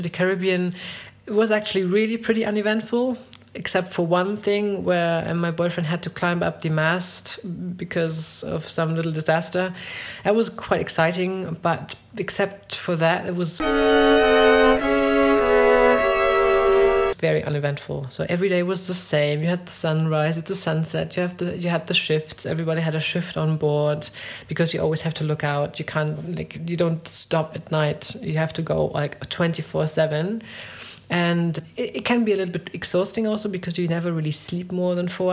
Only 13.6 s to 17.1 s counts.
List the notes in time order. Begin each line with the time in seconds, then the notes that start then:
13.60 C#4 A4 D#5 F#5
14.20 C4
14.79 C#4 G#4 C#5 E5
15.39 B3
15.99 A#3 G4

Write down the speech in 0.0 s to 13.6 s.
the Caribbean was actually really pretty uneventful except for one thing where uh, my boyfriend had to climb up the mast because of some little disaster. That was quite exciting, but except for that, it was